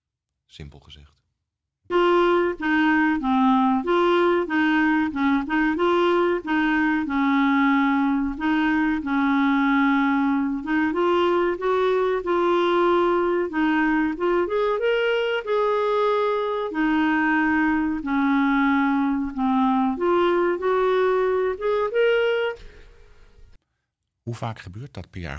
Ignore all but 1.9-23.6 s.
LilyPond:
\new Staff \with { instrumentName = "clarinet" } { \time 4/4 \tempo 4 = 93 f'4 dis'4 c'4 f'4 | dis'4 cis'8 dis'8 f'4 dis'4 | cis'2 dis'4 cis'4~ | cis'4. dis'8 f'4 fis'4 |
f'2 dis'4 f'8 gis'8 | ais'4 gis'2 dis'4~ | dis'4 cis'2 c'4 | f'4 fis'4. gis'8 ais'4 | }